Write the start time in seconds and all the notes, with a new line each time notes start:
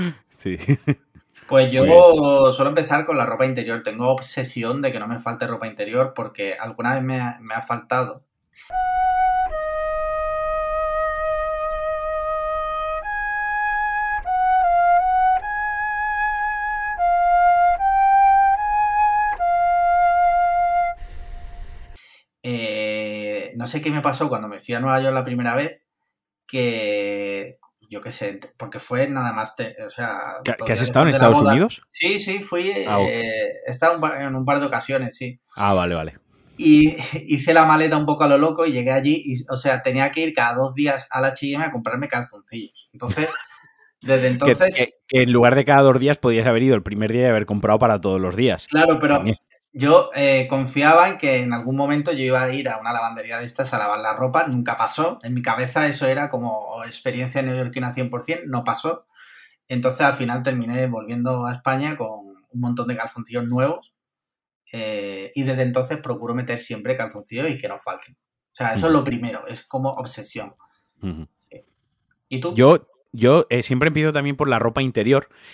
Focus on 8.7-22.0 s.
8.70 F#5
9.49 D#5
13.02 G#5
14.25 F#5
14.63 F5
14.98 F#5
15.41 G#5
16.98 F5
17.78 G5
18.56 G#5
19.38 F5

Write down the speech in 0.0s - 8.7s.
Sí. Pues yo suelo empezar con la ropa interior. Tengo obsesión de que no me falte ropa interior porque alguna vez me ha, faltado.